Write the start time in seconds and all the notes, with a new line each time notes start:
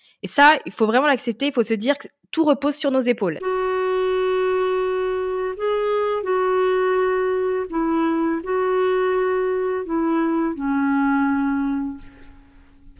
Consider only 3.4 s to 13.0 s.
3.40 F#4
5.56 G#4
6.23 F#4
7.70 E4
8.43 F#4
9.85 E4
10.55 C#4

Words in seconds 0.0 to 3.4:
Et ça, il faut vraiment l'accepter. Il faut se dire que tout repose sur nos épaules.